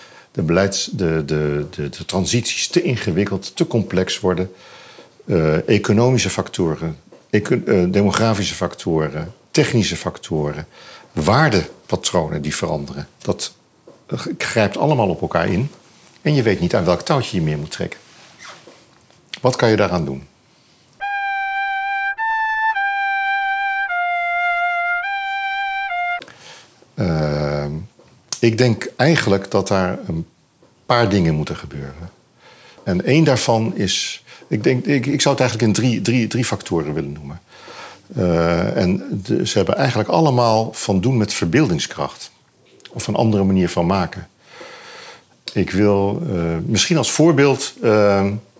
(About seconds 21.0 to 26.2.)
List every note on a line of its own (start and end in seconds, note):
21.00 22.15 G5
22.17 22.74 A5
22.74 23.88 G5
23.88 25.02 F5
25.02 25.89 G5
25.89 26.18 F5